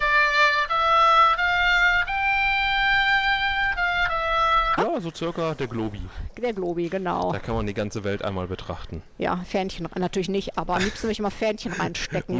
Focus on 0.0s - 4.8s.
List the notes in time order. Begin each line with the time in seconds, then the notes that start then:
0.00 D5
0.69 E5
1.37 F5
2.06 G5
3.76 F5
4.08 E5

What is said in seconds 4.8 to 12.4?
Ja, so circa der Globi. Der Globi, genau. Da kann man die ganze Welt einmal betrachten. Ja, Fähnchen, natürlich nicht, aber am liebsten will ich mal Fähnchen reinstecken.